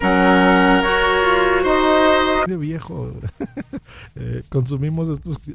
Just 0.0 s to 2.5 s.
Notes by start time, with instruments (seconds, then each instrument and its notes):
0.00 bassoon F#3, clarinet C#4, oboe A#4, flute F#5
0.82 bassoon F#4, clarinet F#4, flute C#5
1.21 bassoon F4
1.63 bassoon D#4, oboe C5, flute D#5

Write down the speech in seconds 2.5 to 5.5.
de viejo. eh, consumimos estas